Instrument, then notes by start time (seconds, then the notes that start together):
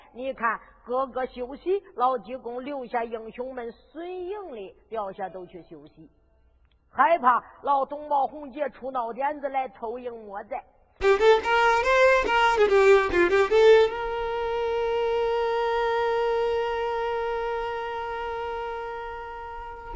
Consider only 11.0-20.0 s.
violin
11.02 G4
11.19 A4
11.43 A#4
11.83 C5
12.26 A#4
12.57 G#4
12.68 G4
13.12 F4
13.30 G4
13.50 A4
13.89 A#4